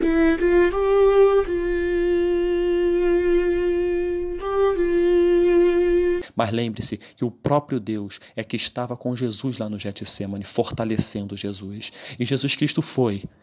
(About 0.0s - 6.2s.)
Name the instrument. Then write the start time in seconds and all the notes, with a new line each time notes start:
viola
0.02 E4
0.39 F4
0.72 G4
1.46 F4
4.40 G4
4.76 F4